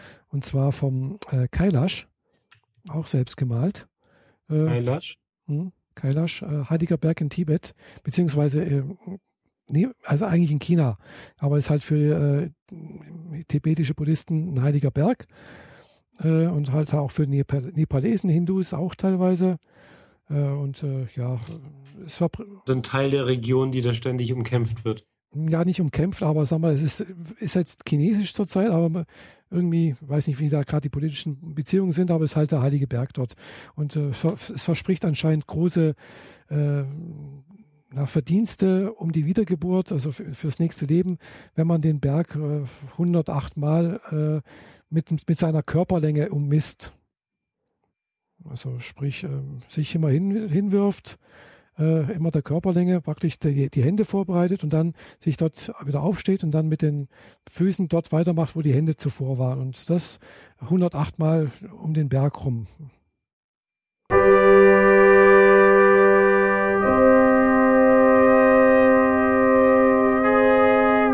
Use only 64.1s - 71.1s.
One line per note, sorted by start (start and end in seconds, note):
64.10 66.84 G3
64.10 70.23 G4
64.10 66.81 B4
64.10 66.79 D5
66.79 71.13 C4
66.79 71.13 C5
66.79 71.11 D#5
70.23 71.13 G#4